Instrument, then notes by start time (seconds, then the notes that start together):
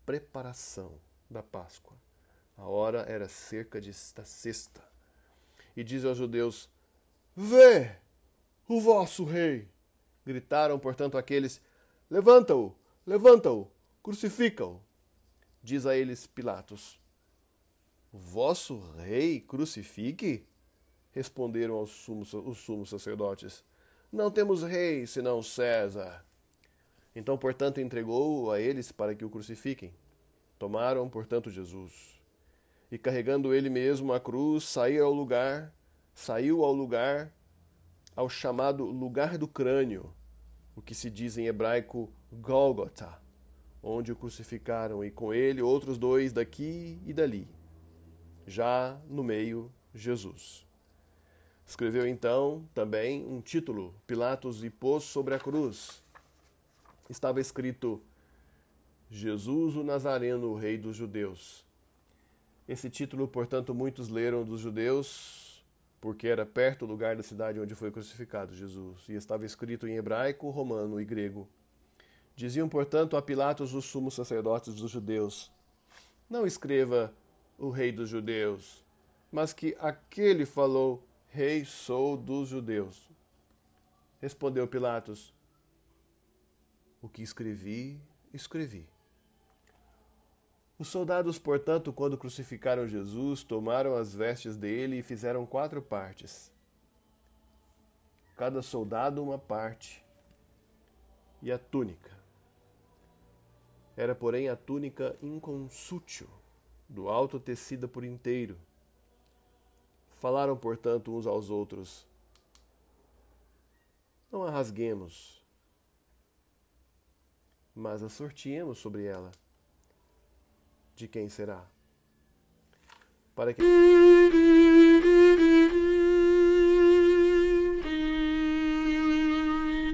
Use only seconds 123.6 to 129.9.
viola
123.60 F4
124.31 E4
125.02 F4
125.37 E4
125.69 F4
127.84 D#4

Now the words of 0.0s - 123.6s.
preparação da Páscoa. A hora era cerca de esta sexta. E diz aos judeus: Vê o vosso rei! Gritaram, portanto, aqueles: Levanta-o! Levanta-o! Crucifica-o! Diz a eles Pilatos: Vosso rei crucifique? Responderam os sumos, os sumos sacerdotes. Não temos rei senão César. Então, portanto, entregou a eles para que o crucifiquem. Tomaram, portanto, Jesus. E carregando ele mesmo a cruz, saiu ao lugar, saiu ao lugar, ao chamado lugar do crânio, o que se diz em hebraico Gólgota, onde o crucificaram, e com ele outros dois daqui e dali já no meio Jesus. Escreveu então também um título, Pilatos e pôs sobre a cruz. Estava escrito: Jesus o Nazareno, o Rei dos Judeus. Esse título, portanto, muitos leram dos judeus, porque era perto do lugar da cidade onde foi crucificado Jesus, e estava escrito em hebraico, romano e grego. Diziam, portanto, a Pilatos os sumos sacerdotes dos judeus: Não escreva o rei dos judeus, mas que aquele falou: Rei sou dos judeus. Respondeu Pilatos: O que escrevi, escrevi. Os soldados, portanto, quando crucificaram Jesus, tomaram as vestes dele e fizeram quatro partes. Cada soldado uma parte, e a túnica. Era, porém, a túnica inconsútil do alto tecida por inteiro. Falaram, portanto, uns aos outros: Não a rasguemos, mas a sorteemos sobre ela. De quem será? Para que